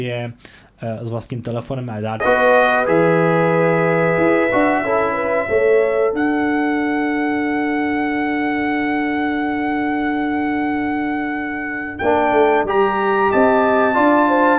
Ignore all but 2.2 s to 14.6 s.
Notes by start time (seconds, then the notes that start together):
2.20 B3 F#4 B4 D#5
2.85 E3 G#4 E5
4.17 E4
4.52 D4 F#4
4.82 C#4 E4 A4
5.13 B4
5.48 A3 A4 C#5
6.12 D4 D5 F#5
11.98 A#3 D4 G5
12.32 A3
12.64 G3 G4 A#5
13.30 C4 D#5 A5
13.94 D4 F4 D5
14.28 C5